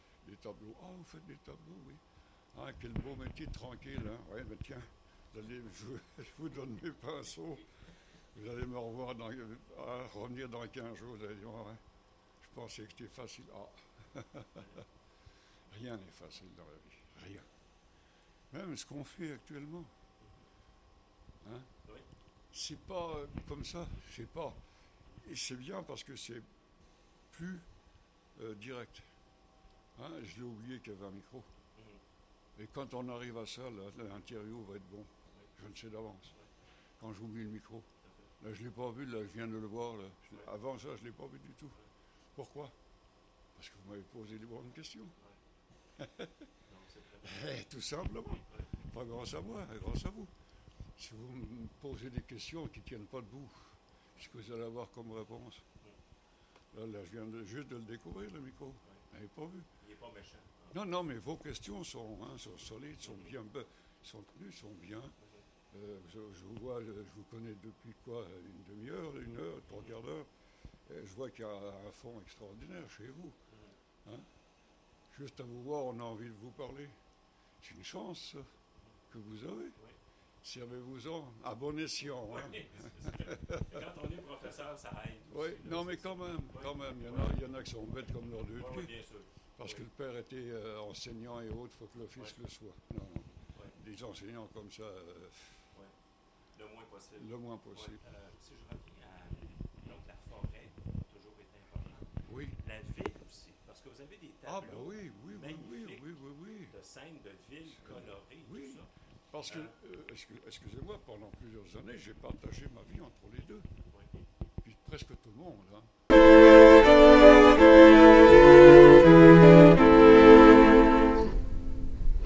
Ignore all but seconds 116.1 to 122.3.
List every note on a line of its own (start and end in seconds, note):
116.10 116.83 A3
116.10 116.84 E4
116.10 117.20 A4
116.10 116.83 C5
116.84 117.56 B3
116.84 117.58 D4
116.84 117.57 D5
117.20 117.56 G#4
117.56 118.29 A3
117.56 118.30 E4
117.56 119.03 A4
117.56 117.95 C5
117.95 119.76 B4
118.29 119.02 D3
118.29 119.03 F4
119.03 119.77 E3
119.03 119.40 E4
119.03 119.77 G#4
119.40 119.75 D4
119.75 121.25 A3
119.75 121.21 C4
119.75 121.24 E4
119.75 121.23 A4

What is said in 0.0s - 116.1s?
des tableaux. Ah, vous faites des tableaux, oui. Ah, quel beau métier tranquille, hein. Oui, mais tiens, vous allez- je, vous- je vous donne mes pinceaux. Vous allez me revoir, dans, ah, revenir dans 15 jours. Vous allez dire, Ah, ouais, je pensais que c'était facile. Ah, rien n'est facile dans la vie, rien. Même ce qu'on fait actuellement. Hein Oui. c'est pas euh, comme ça, c'est pas. Et c'est bien parce que c'est plus euh, direct. Hein, je l'ai oublié qu'il y avait un micro. Mhm. Et quand on arrive à ça, là, l'interview va être bon. Je ne sais d'avance. Quand j'oublie le micro. Là, je ne l'ai pas vu, là, je viens de le voir. Là. Avant ça, je ne l'ai pas vu du tout. Pourquoi? Parce que vous m'avez posé les bonnes questions. Eh, tout simplement. Pas grâce à moi, grâce à vous. Si vous me posez des questions qui ne tiennent pas debout, qu'est-ce que vous allez avoir comme réponse? Là, là, je viens de- juste de le découvrir, le micro. Vous n'avez pas vu? Il n'est pas méchant. Non, non, mais vos questions sont, hein, sont solides, sont bien, be- sont tenues, sont bien. Euh, je, je vous vois, je, vous connais depuis quoi Une demi-heure, une heure, trois quarts d'heure. Je vois qu'il y a un fond extraordinaire chez vous. Hein Juste à vous voir, on a envie de vous parler. C'est une chance que vous avez. Oui. Servez-vous-en à bon escient. hein. Oui. Quand on est professeur, ça aide. Oui, là, non, mais quand même, quand même. Il y en a, il y en a qui sont bêtes comme leurs deux Oui, bien sûr. Parce que le père était euh, enseignant et autres, il faut que le fils le soit. Non, Des enseignants comme ça, euh, oui. Le moins possible. Le moins possible. Euh, si je reviens à donc la forêt, a toujours été importante. Oui. La ville aussi, parce que vous avez des Ah, tableaux ben oui, oui, oui, oui, magnifiques oui, oui, oui. de scènes de villes colorées, Oui. tout ça. Parce que, Euh. excu- excusez-moi, pendant plusieurs années, j'ai partagé ma vie entre les deux. Puis presque tout le monde. hein.